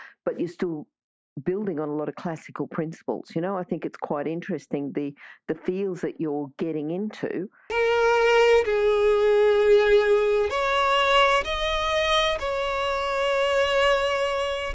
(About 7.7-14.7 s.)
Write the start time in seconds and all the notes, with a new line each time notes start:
7.70 A#4
8.64 G#4
10.50 C#5
11.44 D#5
12.39 C#5